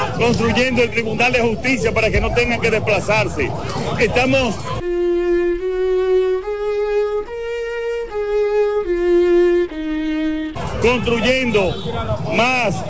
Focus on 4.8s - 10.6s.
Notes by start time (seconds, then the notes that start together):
4.80 F4
5.59 F#4
6.42 G#4
7.26 A#4
8.10 G#4
8.85 F4
9.70 D#4